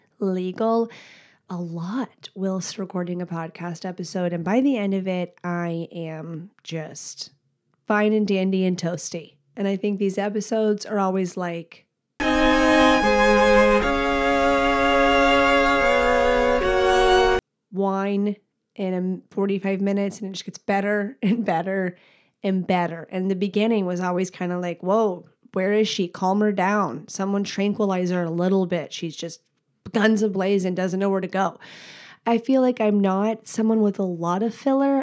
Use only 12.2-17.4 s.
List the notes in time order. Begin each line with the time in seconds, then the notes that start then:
12.20 C4 D#4 D#5 G#5
13.01 G#3 G#4 C5
13.81 C#4 C#5 F5
15.80 B3
16.60 A#3 F#4 F#5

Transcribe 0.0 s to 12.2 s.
legal a lot whilst recording a podcast episode. And by the end of it, I am just fine and dandy and toasty. And I think these episodes are always like